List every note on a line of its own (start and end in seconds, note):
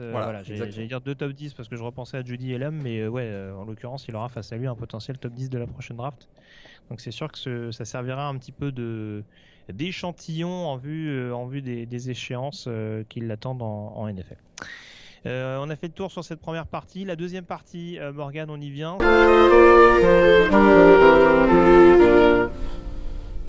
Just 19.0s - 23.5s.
19.00 19.49 A3
19.00 20.36 F4
19.00 19.76 C5
19.00 19.26 F5
19.26 19.50 D#5
19.49 19.98 A#3
19.49 19.99 D5
19.76 20.22 A#4
20.00 20.49 F3
20.00 20.52 C5
20.22 20.47 A4
20.38 20.49 D#4
20.49 20.73 G3
20.49 20.99 D4
20.49 21.49 G4
20.49 21.47 A#4
20.73 20.98 F3
20.98 21.48 E3
20.98 21.98 C4
21.47 21.99 F3
21.47 22.48 F4
21.47 21.96 A4
21.98 22.48 A#2
21.98 22.48 D4
21.98 22.48 A#4